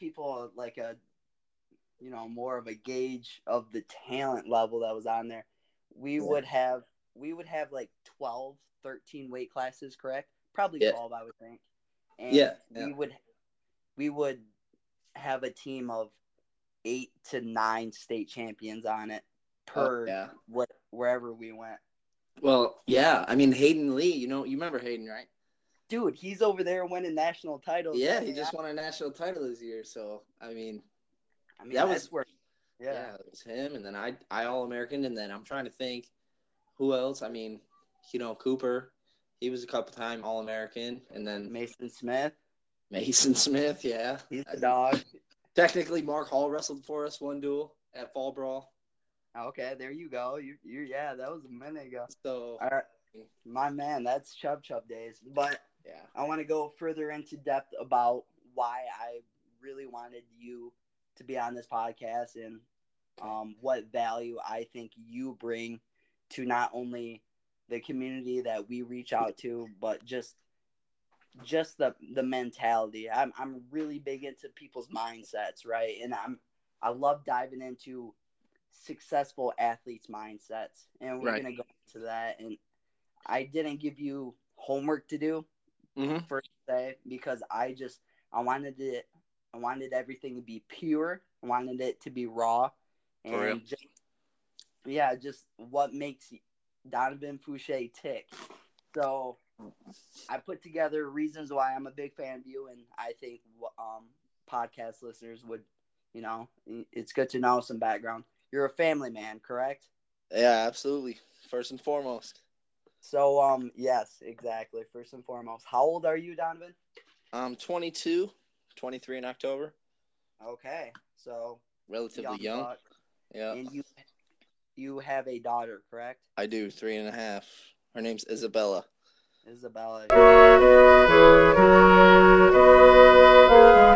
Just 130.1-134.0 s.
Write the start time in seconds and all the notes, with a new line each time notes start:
130.10 A#3 F#4 C#5 E5
130.58 B3 B4 D#5
131.07 E3 G#4 C#5
131.55 F#3 F#4 A#4
132.52 B3 B4 D#5
133.48 A#3 G#4 F5
133.74 G#3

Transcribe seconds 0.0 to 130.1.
people like a you know more of a gauge of the talent level that was on there we Yeah. would have we would have like 12 13 weight classes correct probably Yeah. 12 i would think and Yeah, we would we would have a team of eight to nine state champions on it per Oh, yeah. what wherever we went Well, yeah. I mean, Hayden Lee, you know, you remember Hayden, right? dude he's over there winning national titles Yeah, he just won a national title this year. So, I mean, i mean that was- where yeah, yeah it was him. And then I, I All American. And then I'm trying to think who else. I mean, you know, Cooper, he was a couple time All American. And then mason smith Mason Smith, yeah. he's the dog Technically, Mark Hall wrestled for us one duel at Fall Brawl. Okay, there you go. You, you, yeah, that was a minute ago. So, All right, my man, that's Chub Chub days. But yeah. I want to go further into depth about why I really wanted you to be on this podcast and um, what value I think you bring to not only the community that we reach out to, but just just the the mentality. I'm I'm really big into people's mindsets, right? And I'm I love diving into successful athletes' mindsets, and we're Right. gonna go into that. And I didn't give you homework to do Mm-hmm. per se because I just I wanted it I wanted everything to be pure. I wanted it to be raw. And just, yeah, just what makes Donavan Fouchey tick. So I put together reasons why I'm a big fan of you, and I think um, podcast listeners would, you know, it's good to know some background. You're a family man, correct? Yeah, absolutely. First and foremost. So um yes, exactly. First and foremost, how old are you, Donavan? I'm 22, 23 in October. Okay, so Relatively young. buck. Yeah, and you you have a daughter, correct? I do three and a half. Her name's Isabella. Isabella.